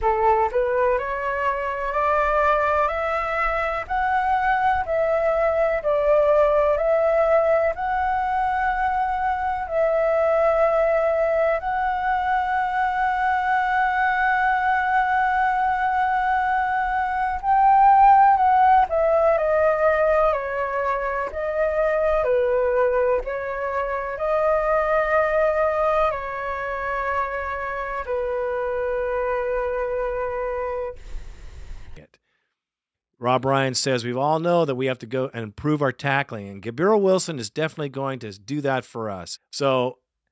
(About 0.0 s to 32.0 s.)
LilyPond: \new Staff \with { instrumentName = "flute" } { \time 4/4 \tempo 4 = 62 a'8 b'8 cis''4 d''4 e''4 | fis''4 e''4 d''4 e''4 | fis''2 e''2 | fis''1~ |
fis''2 g''4 fis''8 e''8 | dis''4 cis''4 dis''4 b'4 | cis''4 dis''2 cis''4~ | cis''4 b'2. | }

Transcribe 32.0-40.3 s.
it. Rob Ryan says we all know that we have to go and improve our tackling, and Gibril Wilson is definitely going to do that for us. So